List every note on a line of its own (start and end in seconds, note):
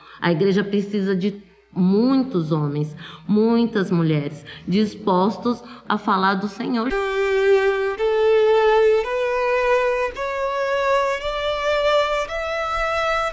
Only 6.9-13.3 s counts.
6.90 7.97 G4
7.97 9.04 A4
9.04 10.11 B4
10.15 11.20 C#5
11.20 12.27 D5
12.28 13.33 E5